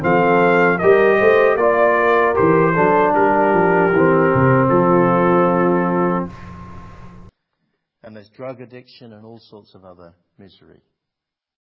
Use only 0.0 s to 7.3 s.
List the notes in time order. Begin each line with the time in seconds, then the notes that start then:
0.00 F3 C4 A4 F5
0.78 G3 G4 A#4 D#5
1.18 A3 C5
1.56 A#3 F4 D5
1.99 A#4
2.34 E3 G4 C5
2.73 F#3 D4 A4
3.14 G3 G4 A#4
3.53 F3
3.92 E3 C4
4.34 C3
4.69 F3 F4 A4